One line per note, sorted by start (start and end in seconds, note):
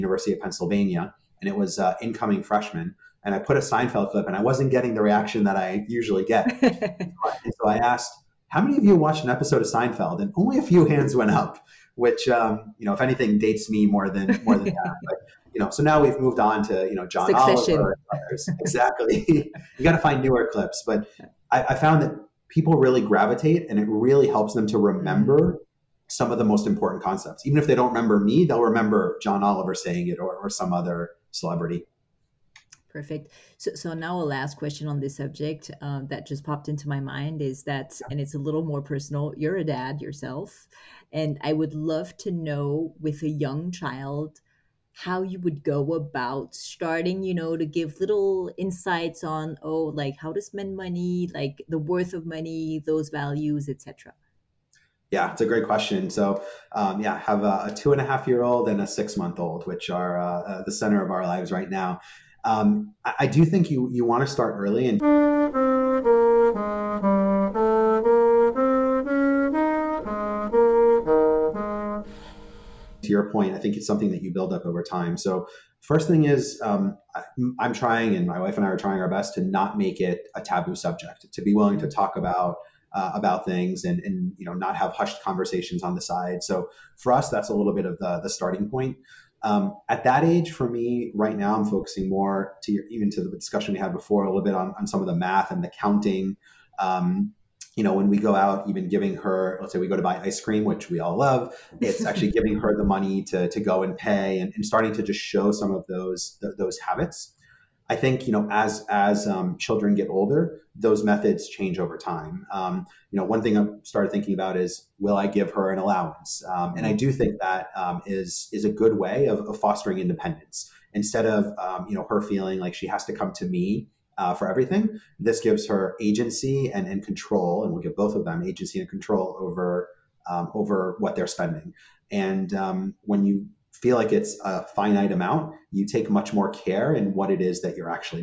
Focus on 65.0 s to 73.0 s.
65.00 65.50 D4
65.53 66.02 C4
66.03 66.53 A#3
66.53 67.01 G#3
67.01 67.51 G3
67.53 68.02 A3
68.02 68.52 A#3
68.54 69.04 C4
69.04 69.51 C#4
69.51 70.01 D#4
70.05 70.50 G#3
70.50 71.00 A#3
71.05 71.52 D#3
71.52 72.02 G#3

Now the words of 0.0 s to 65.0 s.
University of Pennsylvania, and it was uh, incoming freshmen and I put a Seinfeld clip, and I wasn't getting the reaction that I usually get. and so I asked, "How many of you watched an episode of Seinfeld?" And only a few hands went up, which um, you know, if anything, dates me more than more than that. But you know, so now we've moved on to you know John Succession. Oliver. exactly. you got to find newer clips, but I, I found that people really gravitate, and it really helps them to remember some of the most important concepts. Even if they don't remember me, they'll remember John Oliver saying it or, or some other celebrity. Perfect. So, so now a last question on this subject uh, that just popped into my mind is that, and it's a little more personal. You're a dad yourself, and I would love to know with a young child how you would go about starting, you know, to give little insights on, oh, like how to spend money, like the worth of money, those values, etc. Yeah, it's a great question. So, um, yeah, I have a, a, two and a half year old and a six month old, which are uh, uh, the center of our lives right now. Um, I, I, do think you you want to start early, and